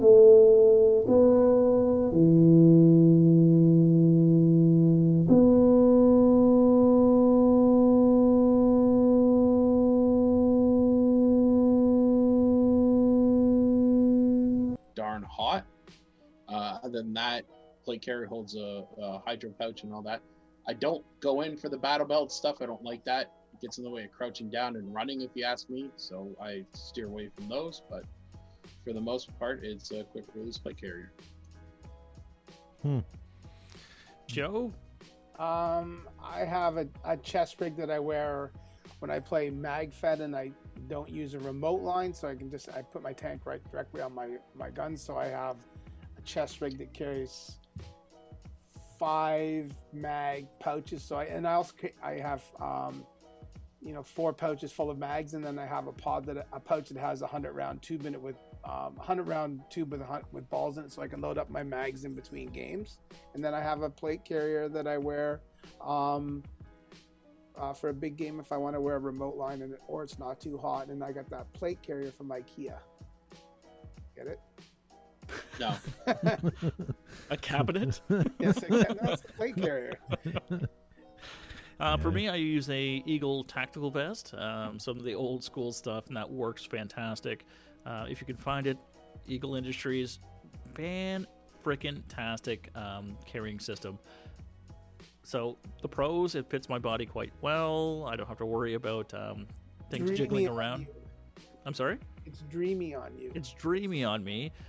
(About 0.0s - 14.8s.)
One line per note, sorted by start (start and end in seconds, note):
0.00 1.05 A3
1.07 2.11 B3
2.11 5.27 E3
5.28 14.76 B3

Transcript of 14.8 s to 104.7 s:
darn hot. Uh, other than that, plate carrier holds a, a hydro pouch and all that. I don't go in for the battle belt stuff. I don't like that. It gets in the way of crouching down and running, if you ask me. So I steer away from those. But for the most part, it's a quick release plate carrier. Hmm. Joe, Um, I have a, a chest rig that I wear when I play MagFed and I don't use a remote line, so I can just I put my tank right directly on my my gun. So I have a chest rig that carries five mag pouches. So I and I also I have um, you know four pouches full of mags, and then I have a pod that a pouch that has a hundred round tube in it with um, hundred round tube with with balls in it, so I can load up my mags in between games. And then I have a plate carrier that I wear um, uh, for a big game if I want to wear a remote line and or it's not too hot. And I got that plate carrier from IKEA. Get it? No, a cabinet. Yes, I can. That's the plate carrier. Uh, For me, I use a Eagle tactical vest, um, some of the old school stuff, and that works fantastic. Uh, if you can find it, Eagle Industries, fan frickin' tastic um, carrying system. So the pros, it fits my body quite well. I don't have to worry about um, things Dreamy jiggling around. I'm sorry. It's dreamy on you. It's dreamy on me,